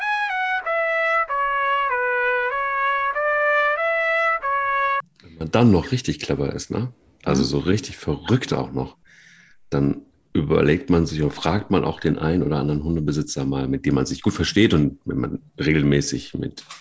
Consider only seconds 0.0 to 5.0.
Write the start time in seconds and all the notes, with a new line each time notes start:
0.00 G#5
0.29 F#5
0.65 E5
1.28 C#5
1.89 B4
2.50 C#5
3.14 D5
3.76 E5
4.41 C#5